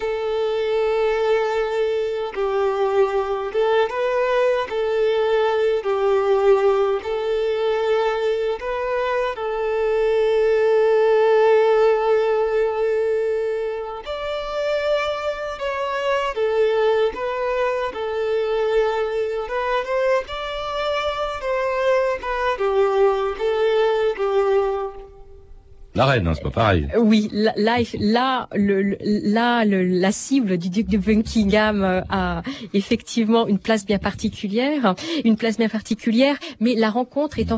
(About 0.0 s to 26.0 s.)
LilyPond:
\new Staff \with { instrumentName = "violin" } { \time 4/4 \tempo 4 = 77 a'2. g'4~ | g'8 a'8 b'4 a'4. g'8~ | g'4 a'2 b'4 | a'1~ |
a'2 d''2 | cis''4 a'4 b'4 a'4~ | a'4 b'8 c''8 d''4. c''8~ | c''8 b'8 g'4 a'4 g'4 | }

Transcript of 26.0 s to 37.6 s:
la reine, hein, c'est pas pareil. Oui, là, là, le, là, la cible du duc de Buckingham euh, a effectivement une place bien particulière, une place bien particulière, mais la rencontre est en